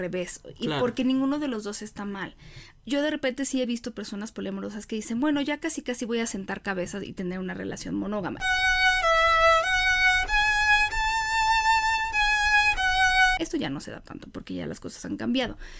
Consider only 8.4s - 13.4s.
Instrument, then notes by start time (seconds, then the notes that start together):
violin
8.40 F#5
9.02 E5
9.62 F#5
10.28 G#5
10.90 A5
12.12 G#5
12.76 F#5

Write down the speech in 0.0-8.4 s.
revés, y porque ninguno de los dos está mal. Yo de repente sí he visto personas poliamorosas que dicen, bueno, ya casi casi voy a sentar cabezas y tener una relación monógama.